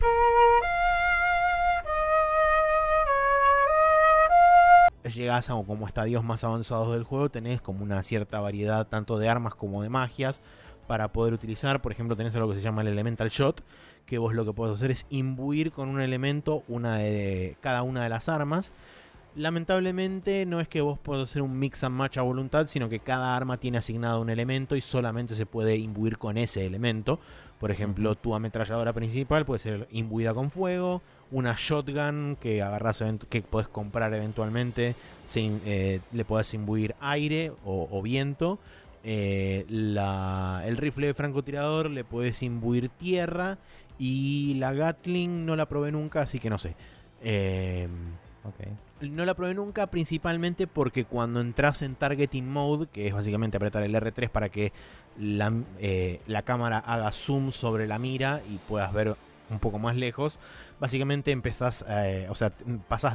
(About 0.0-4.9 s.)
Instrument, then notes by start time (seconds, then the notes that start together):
flute
0.02 A#4
0.61 F5
1.84 D#5
3.06 C#5
3.67 D#5
4.28 F5